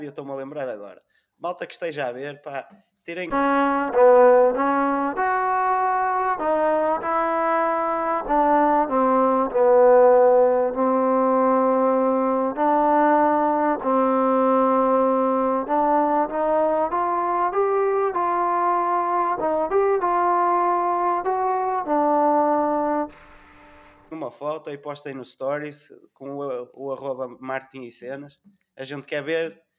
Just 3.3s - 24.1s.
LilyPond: \new Staff \with { instrumentName = "trombone" } { \time 4/4 \tempo 4 = 97 cis'4 b4 cis'4 fis'4~ | fis'4 dis'4 e'2 | d'4 c'4 b2 | c'2. d'4~ |
d'4 c'2. | d'4 dis'4 f'4 g'4 | f'2 dis'8 g'8 f'4~ | f'4 fis'4 d'2 | }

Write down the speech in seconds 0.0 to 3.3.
e eu estou-me a lembrar agora. Malta que esteja a ver, pá, tirem